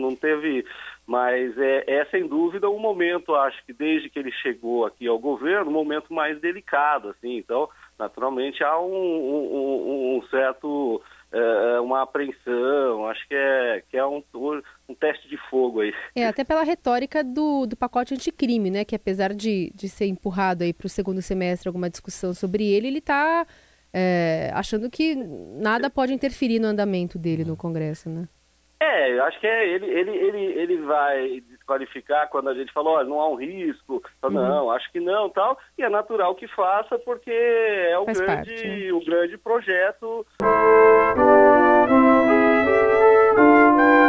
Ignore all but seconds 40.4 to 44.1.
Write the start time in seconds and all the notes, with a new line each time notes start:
40.40 A3 E4 A4 C5
41.15 B3 D4 G4 D5
41.54 F4
41.86 C4 E4 E5
42.27 G#4
42.61 C#4 G4 A4
43.00 A4
43.35 D4 F4 F5
43.74 B4 G5